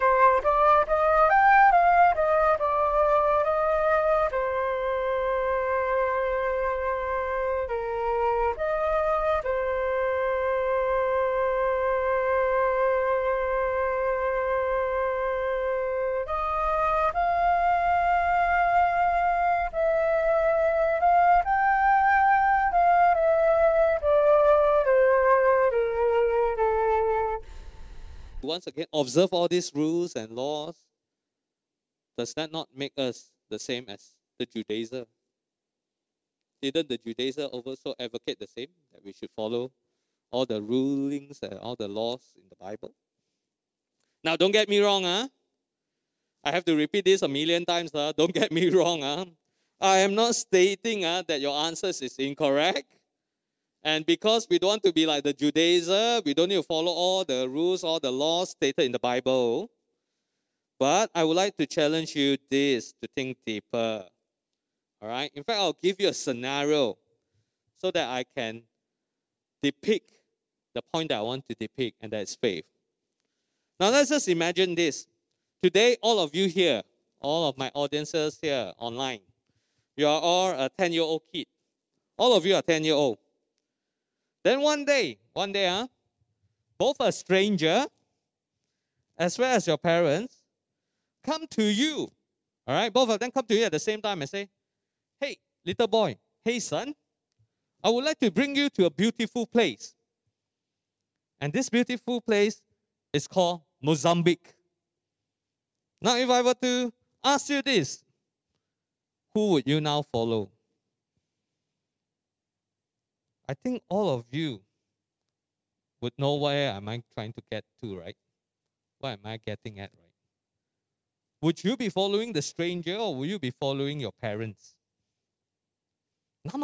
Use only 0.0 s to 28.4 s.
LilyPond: \new Staff \with { instrumentName = "flute" } { \time 4/4 \tempo 4 = 70 c''8 d''8 dis''8 g''8 f''8 dis''8 d''4 | dis''4 c''2.~ | c''4 ais'4 dis''4 c''4~ | c''1~ |
c''2. dis''4 | f''2. e''4~ | e''8 f''8 g''4. f''8 e''4 | d''4 c''4 ais'4 a'4 | }